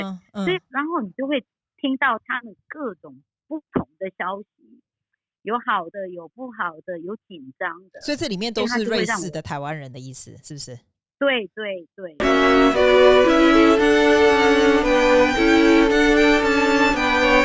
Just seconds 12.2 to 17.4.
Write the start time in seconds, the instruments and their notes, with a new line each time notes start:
12.20 cello A#3, viola C#4, violin F#4 E5
12.72 cello B3, viola F#4, violin B4 D5
13.24 cello C#4, viola E4, violin E5
13.53 violin A4
13.77 viola D4, cello D4, violin F#5
14.30 cello C#4
14.82 cello B3, violin B4 G5
15.35 cello C#4, viola E4, violin A4
15.88 viola D4, cello D4, violin F#5
16.15 violin G5
16.42 cello C#4, violin A5
16.93 cello B3, violin B4 G5
17.22 violin C#5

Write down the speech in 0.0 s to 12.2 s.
嗯嗯、所以然后你就会听到他们各种不同的消息。有好的，有不好的，有紧张的，所以这里面都是瑞士的台湾人的意思，是不是？对对对。